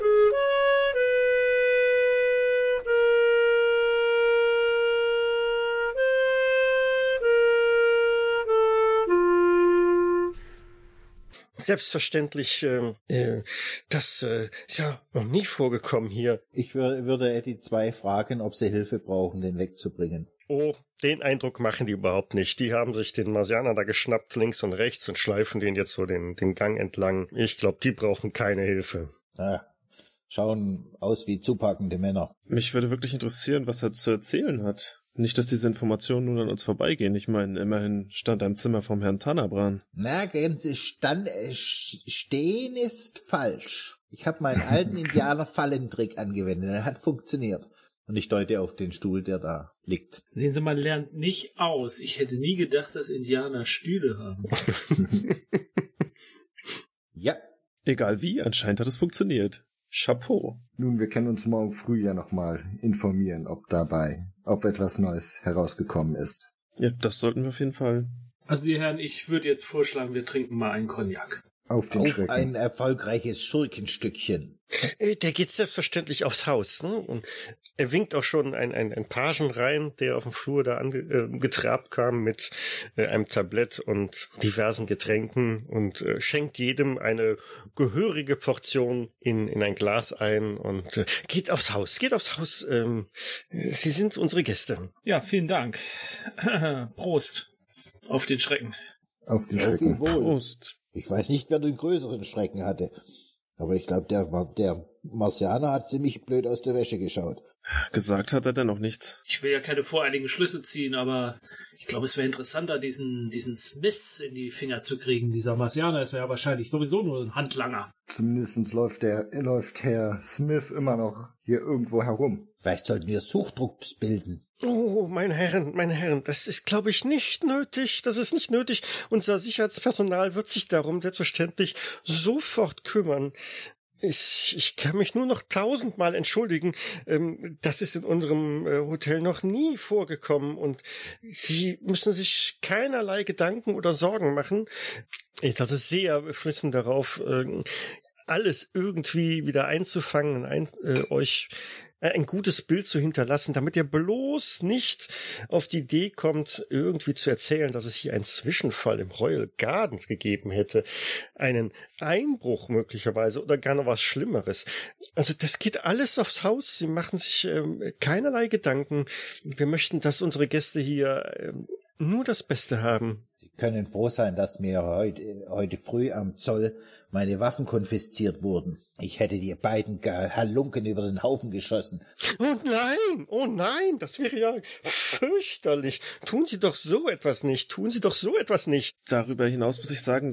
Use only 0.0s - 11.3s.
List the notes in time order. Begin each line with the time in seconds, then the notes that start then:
0.00 G#4
0.31 C#5
0.94 B4
2.85 A#4
5.94 C5
7.20 A#4
8.45 A4
9.07 F4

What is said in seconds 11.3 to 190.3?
Selbstverständlich, äh, äh, das äh, ist ja noch nie vorgekommen hier. Ich wür würde die zwei fragen, ob sie Hilfe brauchen, den wegzubringen. Oh, den Eindruck machen die überhaupt nicht. Die haben sich den Marsianer da geschnappt, links und rechts, und schleifen den jetzt so den, den Gang entlang. Ich glaube, die brauchen keine Hilfe. Ah, schauen aus wie zupackende Männer. Mich würde wirklich interessieren, was er zu erzählen hat. Nicht, dass diese Informationen nun an uns vorbeigehen. Ich meine, immerhin stand er im Zimmer vom Herrn Tanabran. Na, Gänse, stand, äh, stehen ist falsch. Ich habe meinen alten Indianer-Fallentrick angewendet. Er hat funktioniert. Und ich deute auf den Stuhl, der da liegt. Sehen Sie, man lernt nicht aus. Ich hätte nie gedacht, dass Indianer Stühle haben. Ja, Egal wie, anscheinend hat es funktioniert. Chapeau. Nun, wir können uns morgen früh ja nochmal informieren, ob dabei, ob etwas Neues herausgekommen ist. Ja, das sollten wir auf jeden Fall. Also die Herren, ich würde jetzt vorschlagen, wir trinken mal einen Cognac. Auf den auf Schrecken. ein erfolgreiches Schurkenstückchen. Äh, Der geht selbstverständlich aufs Haus. Ne? Und er winkt auch schon ein, ein, ein Pagen rein, der auf dem Flur da ange, äh, getrabt kam mit äh, einem Tablett und diversen Getränken und äh, schenkt jedem eine gehörige Portion in, in ein Glas ein und äh, geht aufs Haus, geht aufs Haus. Ähm, Sie sind unsere Gäste. Ja, vielen Dank. Prost. Auf den Schrecken. Auf den Auf Schrecken. Prost. Ich weiß nicht, wer den größeren Schrecken hatte. Aber ich glaube, der war, der Marcianer hat ziemlich blöd aus der Wäsche geschaut. Gesagt hat er dennoch nichts. Ich will ja keine voreiligen Schlüsse ziehen, aber ich glaube, es wäre interessanter, diesen, diesen Smith in die Finger zu kriegen. Dieser Marcianer ist ja wahrscheinlich sowieso nur ein Handlanger. Zumindest läuft der, läuft Herr Smith immer noch hier irgendwo herum. Vielleicht sollten wir Suchdrucks bilden. Oh, meine Herren, meine Herren, das ist, glaube ich, nicht nötig. Das ist nicht nötig. Unser Sicherheitspersonal wird sich darum selbstverständlich sofort kümmern. Ich, ich kann mich nur noch tausendmal entschuldigen. Ähm, das ist in unserem äh, Hotel noch nie vorgekommen und Sie müssen sich keinerlei Gedanken oder Sorgen machen. Jetzt also sehr flüssen darauf, äh, alles irgendwie wieder einzufangen, ein, äh, euch äh, ein gutes Bild zu hinterlassen, damit ihr bloß nicht auf die Idee kommt, irgendwie zu erzählen, dass es hier einen Zwischenfall im Royal Gardens gegeben hätte, einen Einbruch möglicherweise oder gar noch was Schlimmeres. Also das geht alles aufs Haus. Sie machen sich ähm, keinerlei Gedanken. Wir möchten, dass unsere Gäste hier ähm, nur das Beste haben. Sie können froh sein, dass mir heute, heute früh am Zoll meine Waffen konfisziert wurden. Ich hätte die beiden Halunken über den Haufen geschossen. Oh nein, oh nein, das wäre ja fürchterlich. Tun Sie doch so etwas nicht, tun Sie doch so etwas nicht. Darüber hinaus muss ich sagen,